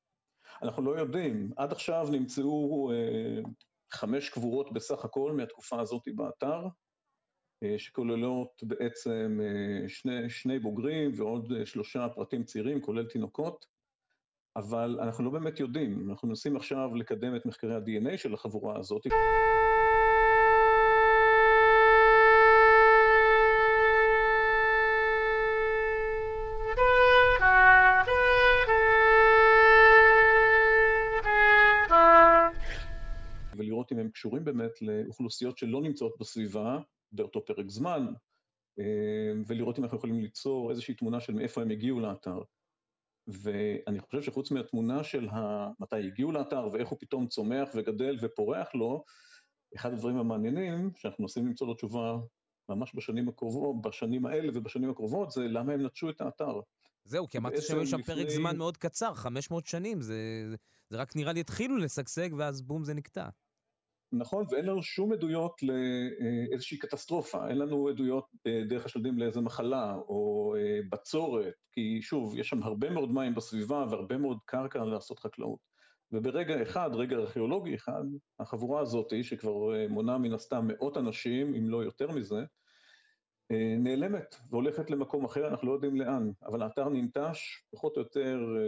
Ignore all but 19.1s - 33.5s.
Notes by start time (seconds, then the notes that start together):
19.10 A4
26.77 B4
27.39 F#4
28.06 B4
28.67 A4
31.24 G#4
31.89 E4